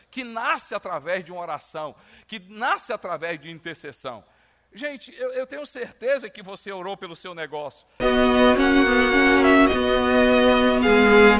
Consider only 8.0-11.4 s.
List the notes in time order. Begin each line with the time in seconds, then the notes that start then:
8.00 B3 F#4 D#5
8.55 A#3 C#4 F#5
8.86 B3
9.12 C#4
9.43 E5
9.66 D#5
9.73 B3
10.81 G#3 G#4 F5